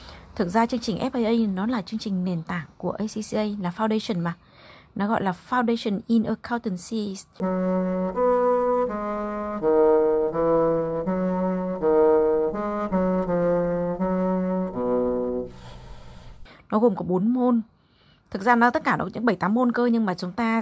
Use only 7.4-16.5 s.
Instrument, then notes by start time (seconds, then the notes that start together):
bassoon
7.40 F#3
8.13 B3
8.87 G#3
9.60 D#3
10.31 E3
11.05 F#3
11.79 D#3
12.52 G#3
12.90 F#3
13.25 F3
13.98 F#3
14.72 B2